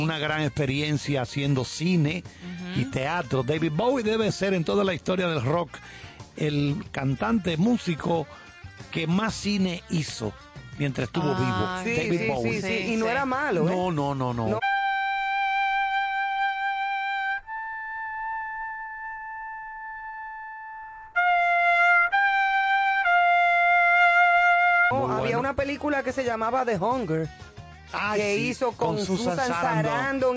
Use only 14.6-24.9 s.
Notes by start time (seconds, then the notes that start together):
14.61 G5
17.41 A5
21.15 F5
22.11 G5
23.04 F5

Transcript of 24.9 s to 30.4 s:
Había bueno. una película que se llamaba The Hunger, Ay, que sí, hizo con, Susan, Sarandon.